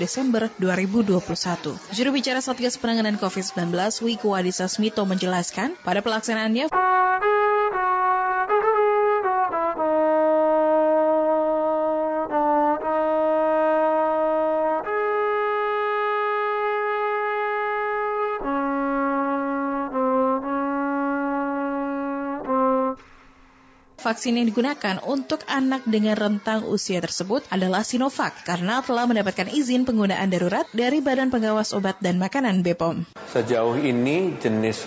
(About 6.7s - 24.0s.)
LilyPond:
\new Staff \with { instrumentName = "trombone" } { \time 4/4 \tempo 4 = 118 fis'4 gis'4 fis'4. gis'16 a'16 | gis'4 fis'8 e'8 dis'2~ | dis'2. d'4 | dis'1 |
gis'1~ | gis'2. cis'4~ | cis'2 c'4 cis'4~ | cis'2. c'4 | }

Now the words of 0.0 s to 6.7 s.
Desember 2021. Juru bicara Satgas Penanganan COVID-19, Wiku Adhisa Smito menjelaskan, pada pelaksanaannya